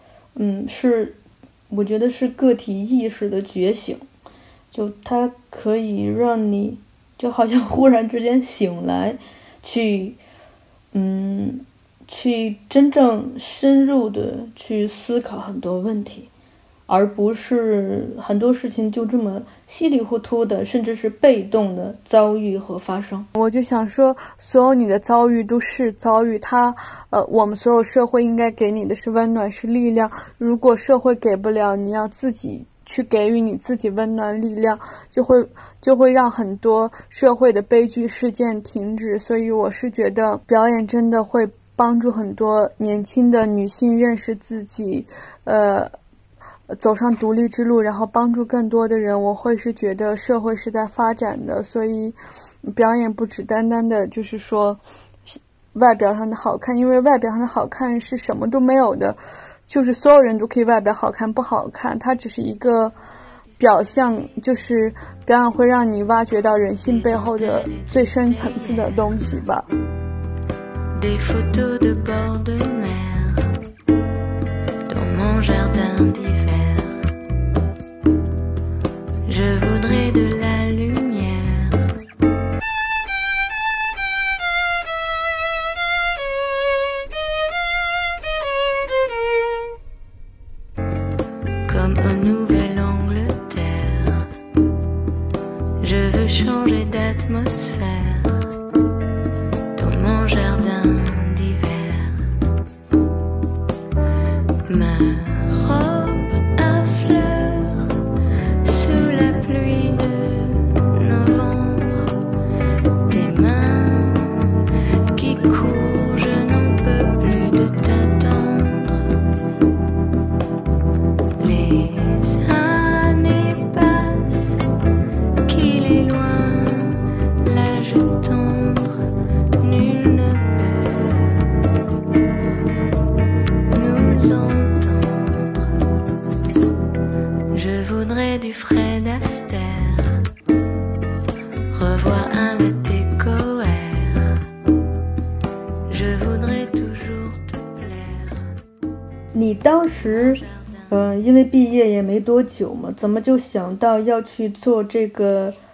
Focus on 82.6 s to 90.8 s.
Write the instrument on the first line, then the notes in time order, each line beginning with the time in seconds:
violin
82.60 A5
83.07 G5
83.49 A5
83.96 G5
84.38 F5
84.85 E5
85.75 F5
86.16 C#5
87.12 D#5
87.51 F5
88.23 D#5
88.42 C#5
88.88 C5
89.08 A#4